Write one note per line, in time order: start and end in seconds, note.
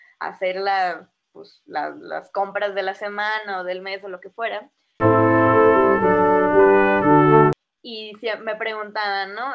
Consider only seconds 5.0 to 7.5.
5.00 5.52 A2
5.00 6.01 C4
5.00 6.00 E4
5.00 6.52 A4
5.53 5.74 A3
5.74 5.99 G3
6.00 6.52 F#3
6.00 7.28 D4
6.00 6.51 A4
6.53 7.01 G3
6.53 7.04 G4
6.53 7.01 B4
7.01 7.52 D3
7.01 7.53 F#4
7.01 7.52 A4
7.28 7.53 A3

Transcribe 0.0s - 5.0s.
a hacer pues, las compras de la semana o del mes o lo que fuera.